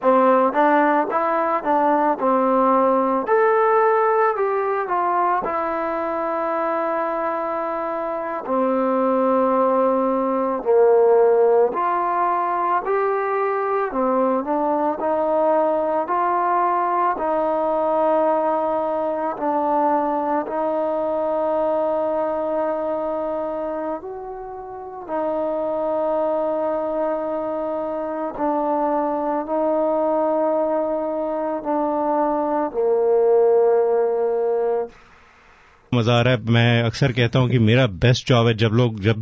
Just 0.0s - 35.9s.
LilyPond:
\new Staff \with { instrumentName = "trombone" } { \time 4/4 \tempo 4 = 55 c'8 d'8 e'8 d'8 c'4 a'4 | g'8 f'8 e'2~ e'8. c'16~ | c'4.~ c'16 ais4 f'4 g'16~ | g'8. c'8 d'8 dis'4 f'4 dis'16~ |
dis'4.~ dis'16 d'4 dis'4~ dis'16~ | dis'2 fis'4 dis'4~ | dis'2 d'4 dis'4~ | dis'4 d'4 ais2 | }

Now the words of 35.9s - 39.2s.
मज़ा आ रहा है। मैं अक्सर कहता हूँ कि मेरा बेस्ट जॉब है जब लोग जब